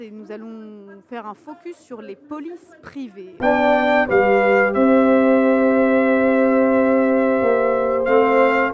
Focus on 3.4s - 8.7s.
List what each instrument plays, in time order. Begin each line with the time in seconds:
3.40 tuba B3, trombone D4, horn D5, trumpet G5
4.07 tuba G3, trombone G4, horn B4, trumpet F5
4.73 tuba C4, horn C5, trumpet E5
7.41 tuba A#3
8.05 tuba A3, trombone C4, trumpet F5